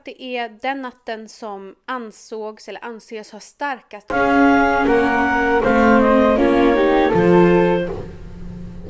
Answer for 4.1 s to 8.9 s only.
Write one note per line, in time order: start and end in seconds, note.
4.10 4.85 C#4
4.10 5.62 C#4
4.10 4.87 G#4
4.10 4.86 F5
4.86 5.61 A#3
4.86 5.62 A#4
4.86 5.62 F#5
5.63 6.37 A3
5.63 6.36 C4
5.63 6.36 C5
5.63 6.00 F5
6.00 6.37 D#5
6.36 7.12 A#3
6.36 6.73 C#4
6.36 6.74 F4
6.36 7.12 C#5
6.73 7.11 D#4
6.73 7.08 G4
7.08 7.88 F3
7.08 7.87 F4
7.08 7.83 A4
7.14 7.89 C5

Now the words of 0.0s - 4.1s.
det är den natten som ansågs eller anses ha starkast